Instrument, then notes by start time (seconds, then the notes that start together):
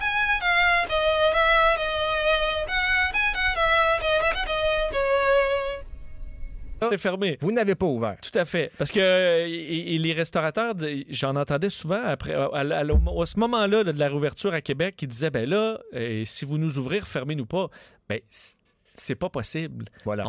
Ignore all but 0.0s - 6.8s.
violin
0.00 G#5
0.41 F5
0.89 D#5
1.34 E5
1.76 D#5
2.68 F#5
3.13 G#5
3.34 F#5
3.55 E5
4.01 D#5
4.22 E5
4.34 F#5
4.46 D#5
4.92 C#5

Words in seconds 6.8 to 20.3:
rester fermé. Vous n'avez pas ouvert. Tout à fait. Parce que et, et les restaurateurs, j'en souvent après, à, ce moment-là de la réouverture à Québec, qui disaient ben là, euh, si vous nous ouvrez, fermez-nous pas. Ben c'est pas possible. Voilà.